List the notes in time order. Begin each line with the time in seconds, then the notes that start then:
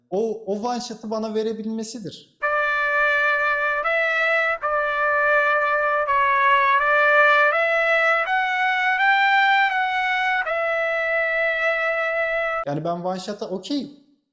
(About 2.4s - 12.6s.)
2.42 D5
3.83 E5
4.62 D5
6.07 C#5
6.79 D5
7.52 E5
8.26 F#5
8.99 G5
9.70 F#5
10.45 E5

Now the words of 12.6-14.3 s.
Yani ben one shot'a okeyim.